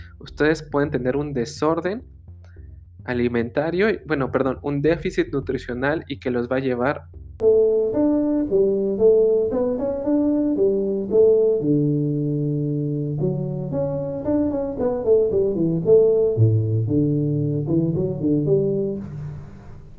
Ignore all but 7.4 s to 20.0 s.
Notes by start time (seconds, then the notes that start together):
7.40 A3
7.93 D4
8.50 G3
8.98 A3
9.51 B3
9.78 C#4
10.04 D4
10.56 G3
11.10 A3
11.60 D3
13.20 F#3
13.71 C#4
14.24 D4
14.50 C#4
14.79 B3
15.04 A3
15.31 G3
15.55 E3
15.85 A3
16.36 A2
16.87 D3
17.67 E3
17.95 F#3
18.20 D3
18.46 G3